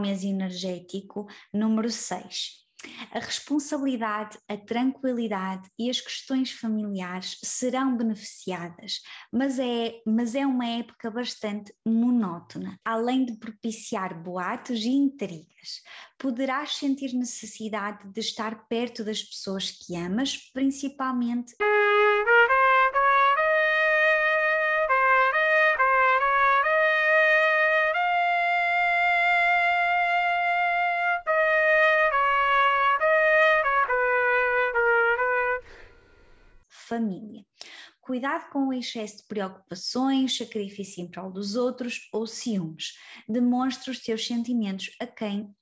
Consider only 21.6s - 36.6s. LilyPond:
\new Staff \with { instrumentName = "trumpet" } { \time 4/4 \tempo 4 = 137 gis'4. ais'8 c''4 cis''4 | dis''2.~ dis''8 c''8~ | c''8 dis''4 c''4 cis''4 dis''8~ | dis''2~ dis''8 f''4.~ |
f''1~ | f''2 dis''2 | cis''2 dis''4. cis''8 | b'2 ais'4 b'4 | }